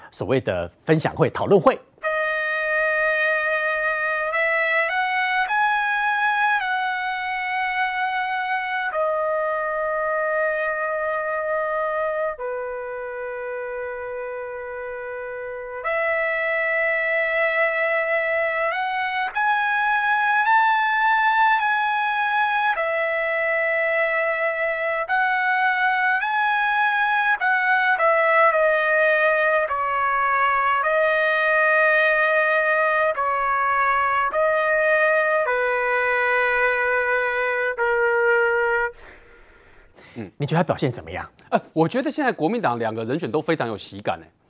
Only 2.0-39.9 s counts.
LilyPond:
\new Staff \with { instrumentName = "trumpet" } { \time 4/4 \tempo 4 = 52 dis''2 e''8 fis''8 gis''4 | fis''2 dis''2~ | dis''4 b'2. | e''2~ e''8 fis''8 gis''4 |
a''4 gis''4 e''2 | fis''4 gis''4 fis''8 e''8 dis''4 | cis''4 dis''2 cis''4 | dis''4 b'2 ais'4 | }